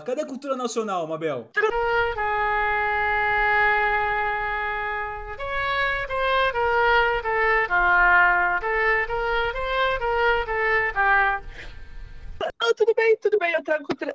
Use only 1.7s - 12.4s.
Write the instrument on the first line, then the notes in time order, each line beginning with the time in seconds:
oboe
1.70 A#4
2.16 G#4
5.38 C#5
6.08 C5
6.53 A#4
7.23 A4
7.68 F4
8.61 A4
9.08 A#4
9.53 C5
10.00 A#4
10.46 A4
10.94 G4